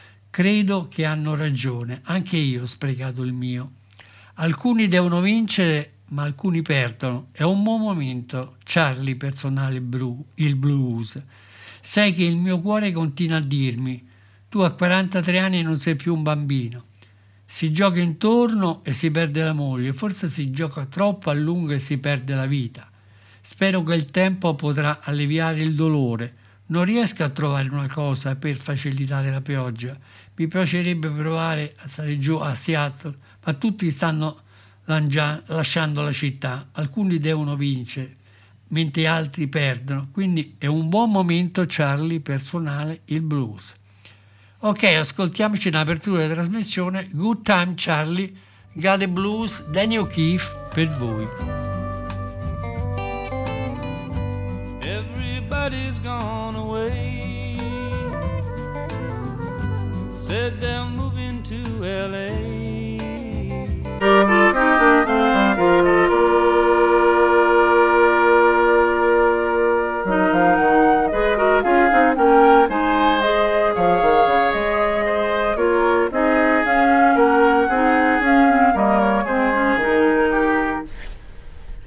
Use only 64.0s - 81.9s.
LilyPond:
<<
  \new Staff \with { instrumentName = "flute" } { \time 4/4 \tempo 4 = 114 d''4 dis''4 f''4. dis''8 | d''1~ | d''2.~ d''8 dis''8 | f''8 fis''4 dis''4 f''4 g''8~ |
g''8 gis''4 dis''4 f''4. | dis''2 cis''4 dis''4 | f''4 fis''2 f''4 | dis''8 cis''8 c''4 ais'2 | }
  \new Staff \with { instrumentName = "oboe" } { \time 4/4 ais'8 a'8 g'4 c''4 ais'8 a'8 | ais'1~ | ais'1~ | ais'4. b'8 ais'8 gis'4 ais'8~ |
ais'8 c''2 cis''4.~ | cis''4 c''4 ais'4 gis'4~ | gis'4 ais'4 gis'2 | ais'4 gis'2 g'4 | }
  \new Staff \with { instrumentName = "clarinet" } { \time 4/4 g'8 f'8 dis'8 d'8 c'4 f'4~ | f'1~ | f'2.~ f'8 dis'8~ | dis'4. gis'8 fis'8 f'8 dis'8 cis'8~ |
cis'8 dis'4 gis'2~ gis'8~ | gis'2 f'4 dis'4 | cis'2 dis'4 cis'8 c'8 | ais4 c'8 cis'8 dis'2 | }
  \new Staff \with { instrumentName = "bassoon" } { \time 4/4 g4 c'8 ais8 a8 g8 f4 | ais1~ | ais2.~ ais8 fis8 | f8 dis4 gis4 cis'8 c'8 ais8~ |
ais8 gis2 f8 dis8 cis8 | gis2 ais4 c'4 | cis'4 ais4 c'4 cis'4 | g4 gis4 dis2 | }
>>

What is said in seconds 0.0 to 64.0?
Credo che hanno ragione, anche io ho sprecato il mio. Alcuni devono vincere, ma alcuni perdono. È un buon momento, Charlie, personale blu, il blues. Sai che il mio cuore continua a dirmi, tu a 43 anni non sei più un bambino. Si gioca intorno e si perde la moglie, forse si gioca troppo a lungo e si perde la vita. Spero che il tempo potrà alleviare il dolore. Non riesco a trovare una cosa per facilitare la pioggia mi piacerebbe provare a stare giù a Seattle, ma tutti stanno lasciando la città, alcuni devono vincere, mentre altri perdono, quindi è un buon momento Charlie per suonare il blues. Ok, ascoltiamoci in apertura della trasmissione Good Time Charlie, Got the Blues, Danny O'Keefe per voi. Everybody's gone away said they're moving to LA.